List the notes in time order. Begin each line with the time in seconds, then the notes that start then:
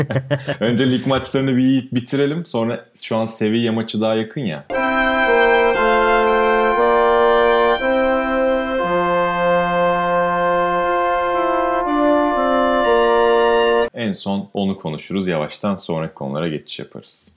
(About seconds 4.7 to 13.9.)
4.70 C4 E4 C5 G5
5.25 A#3
5.74 A3 F4 F5
6.26 G5
6.74 A#3 D5
7.79 C4 E4 C5
8.78 F3 F4 A5
10.83 F4
11.33 E4
11.85 D4 D5
12.34 C4
12.83 A#3 A#5